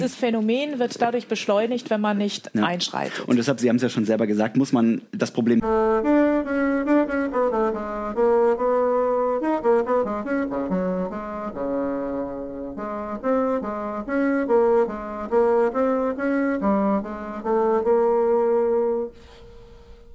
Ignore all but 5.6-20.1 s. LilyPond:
\new Staff \with { instrumentName = "bassoon" } { \time 4/4 \tempo 4 = 142 a4 d'4 cis'4 d'8 cis'8 | b8 a8 gis4 ais4 b4~ | b4 dis'8 ais8 b8 gis8 cis'8 cis8 | fis4 gis4 cis2~ |
cis4 gis4 c'4 gis4 | cis'4 ais4 gis4 ais4 | c'4 cis'4 g4 gis4 | a4 ais2. | }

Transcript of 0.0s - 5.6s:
dieses Phänomen wird dadurch beschleunigt, wenn man nicht Ja. einschreitet. Und deshalb, Sie haben es ja schon selber gesagt, muss man das Problem